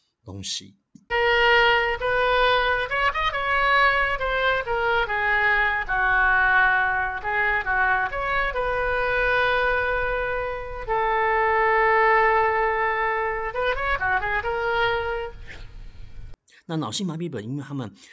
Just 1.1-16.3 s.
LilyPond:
\new Staff \with { instrumentName = "oboe" } { \time 4/4 \tempo 4 = 135 ais'2 b'2 | cis''8 dis''8 cis''2 c''4 | ais'4 gis'4.~ gis'16 fis'4~ fis'16~ | fis'4.~ fis'16 gis'4 fis'4 cis''16~ |
cis''8. b'2.~ b'16~ | b'2 a'2~ | a'1 | b'8 cis''8 fis'8 gis'8 ais'2 | }